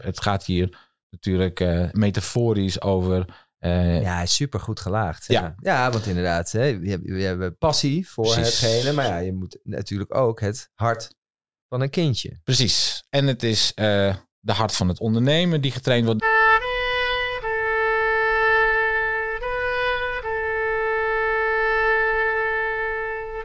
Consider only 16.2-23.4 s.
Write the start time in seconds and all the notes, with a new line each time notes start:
16.21 A4
16.60 B4
17.42 A4
19.41 B4
20.23 A4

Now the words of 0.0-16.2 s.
Het gaat hier natuurlijk eh, metaforisch over. eh, Ja, super goed gelaagd. Ja. Ja, ja want inderdaad, hè, we, hebben, passie voor Precies. hetgene. Maar ja, je moet natuurlijk ook het hart van een kindje. Precies. En het is eh, de hart van het ondernemen die getraind wordt.